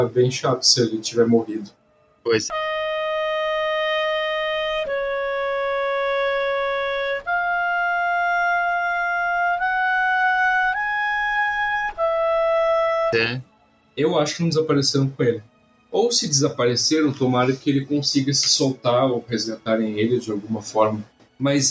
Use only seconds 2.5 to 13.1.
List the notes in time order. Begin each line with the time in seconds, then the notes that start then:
2.50 D#5
4.86 C#5
7.25 F5
9.59 F#5
10.73 G#5
11.97 E5